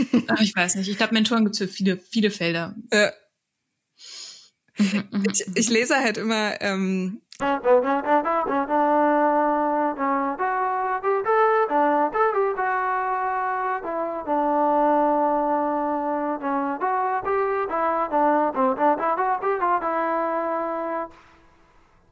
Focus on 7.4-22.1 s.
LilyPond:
\new Staff \with { instrumentName = "trombone" } { \time 4/4 \tempo 4 = 140 cis'8 b8 cis'8 d'8 e'8 cis'8 d'4~ | d'2 cis'4 fis'4~ | fis'8 g'8 a'4 d'4 a'8 g'8 | fis'2. e'4 |
d'1~ | d'4 cis'4 fis'4 g'4 | e'4 d'4 c'8 d'8 e'8 fis'8 | g'8 f'8 e'2. | }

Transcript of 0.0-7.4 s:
Ach, ich weiß nicht. Ich glaube, Mentoren gibt es für viele, viele Felder. Äh, ich, ich lese halt immer ähm,